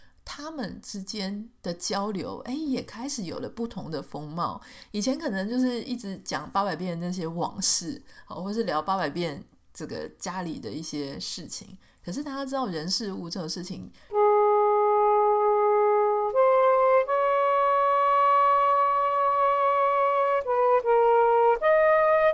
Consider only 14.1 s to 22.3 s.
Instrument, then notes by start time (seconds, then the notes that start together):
saxophone
14.10 G#4
16.33 C5
17.06 C#5
20.44 B4
20.83 A#4
21.60 D#5